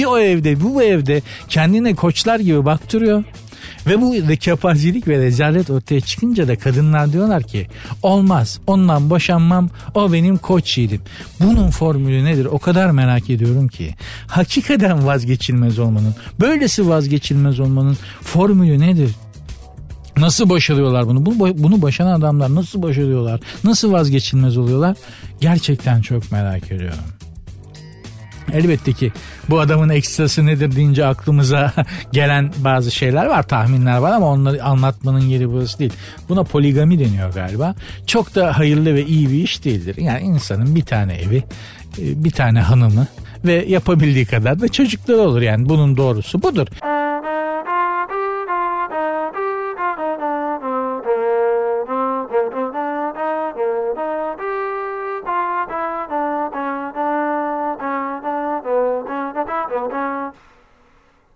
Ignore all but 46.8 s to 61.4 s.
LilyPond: \new Staff \with { instrumentName = "trombone" } { \time 4/4 \tempo 4 = 142 d'4 dis'4 f'4 g'4 | f'4 dis'4 g'4 f'8 dis'8 | d'4 c'4 ais2 | c'4 ais8 c'8 d'4 dis'4 |
ais4 dis'4 g'2 | f'4 e'4 d'4 cis'4 | d'2 cis'4 d'4 | b4 cis'8. d'16 e'8 b8 cis'4 | }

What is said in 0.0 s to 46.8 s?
o evde, bu evde kendine koçlar gibi baktırıyor. Ve bu kepazelik ve rezalet ortaya çıkınca da kadınlar diyorlar ki olmaz ondan boşanmam o benim koç yiğidim. Bunun formülü nedir o kadar merak ediyorum ki. Hakikaten vazgeçilmez olmanın böylesi vazgeçilmez olmanın formülü nedir? Nasıl başarıyorlar bunu? Bunu başaran adamlar nasıl başarıyorlar? Nasıl vazgeçilmez oluyorlar? Gerçekten çok merak ediyorum. Elbette ki bu adamın ekstrası nedir deyince aklımıza gelen bazı şeyler var, tahminler var ama onları anlatmanın yeri burası değil. Buna poligami deniyor galiba. Çok da hayırlı ve iyi bir iş değildir. Yani insanın bir tane evi, e, bir tane hanımı, ve yapabildiği kadar da çocuklar olur yani bunun doğrusu budur.